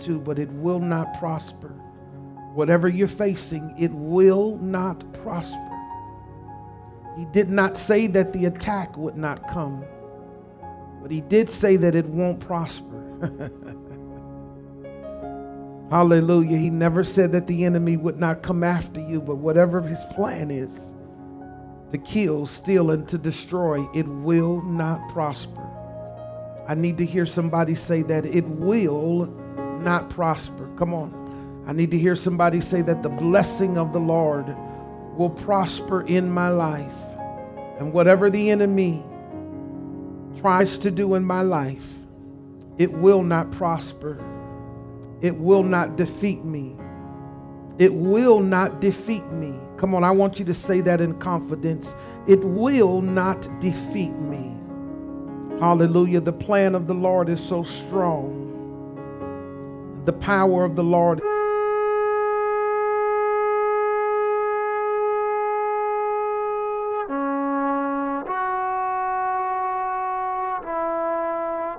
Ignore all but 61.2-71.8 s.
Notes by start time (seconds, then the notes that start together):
61.20 G#4
67.08 C#4
68.26 F#4
70.62 E4